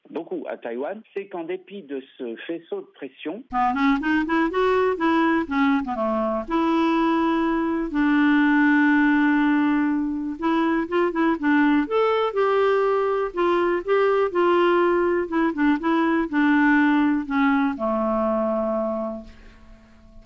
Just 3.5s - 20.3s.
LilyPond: \new Staff \with { instrumentName = "clarinet" } { \time 4/4 \tempo 4 = 122 b8 cis'8 dis'8 e'8 fis'4 e'4 | cis'8. b16 a4 e'2~ | e'4 d'2.~ | d'2 e'4 f'8 e'8 |
d'4 a'4 g'2 | f'4 g'4 f'2 | e'8 d'8 e'4 d'2 | cis'4 a2. | }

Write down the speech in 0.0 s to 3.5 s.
beaucoup à Taïwan, c'est qu'en dépit de ce faisceau de pression,